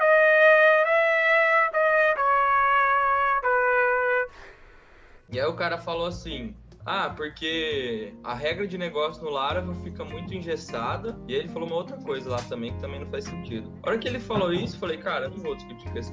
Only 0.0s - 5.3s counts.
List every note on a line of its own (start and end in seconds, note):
0.00 0.85 D#5
0.85 1.70 E5
1.73 2.15 D#5
2.16 3.42 C#5
3.42 4.28 B4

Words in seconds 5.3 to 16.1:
E aí o cara falou assim: ah, porque a regra de negócio no Laravel fica muito engessada. E aí ele falou uma outra coisa lá também que também não faz sentido. A hora que ele falou isso, eu falei, cara, eu não vou discutir com esse